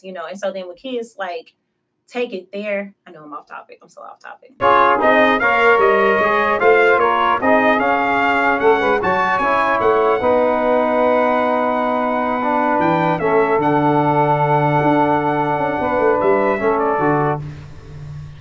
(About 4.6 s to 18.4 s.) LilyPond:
<<
  \new Staff \with { instrumentName = "trumpet" } { \time 4/4 \tempo 4 = 150 cis''4 dis''4 f''4 dis''4~ | dis''4 f''4 cis''4 dis''4 | f''2 fis''4 a''4 | gis''4 fis''2.~ |
fis''1~ | fis''8 g''4 e''4 fis''4.~ | fis''1~ | fis''4 e''4. d''4. | }
  \new Staff \with { instrumentName = "saxophone" } { \time 4/4 gis'2 cis''2~ | cis''4 c''4 ais'4 gis'4~ | gis'2 a'8 b'8 cis''4~ | cis''2 b'2~ |
b'1~ | b'4. a'2~ a'8~ | a'1 | b'2 a'2 | }
  \new Staff \with { instrumentName = "trombone" } { \time 4/4 f'4 dis'4 ais'2 | gis'4 f'2 dis'4 | cis'2. fis'4 | e'2 dis'2~ |
dis'2.~ dis'8 d'8~ | d'4. cis'4 d'4.~ | d'1~ | d'2 cis'4 fis'4 | }
  \new Staff \with { instrumentName = "tuba" } { \time 4/4 cis'4 c'4 ais4 g4 | gis4 a4 ais4 c'4 | cis'2 a8 gis8 fis4 | cis'4 a4 b2~ |
b1~ | b8 e4 a4 d4.~ | d4. d'2 cis'8 | b8 a8 g4 a4 d4 | }
>>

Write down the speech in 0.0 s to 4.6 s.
You know, and so then with kids, like, take it there. I know I'm off topic. I'm so off topic.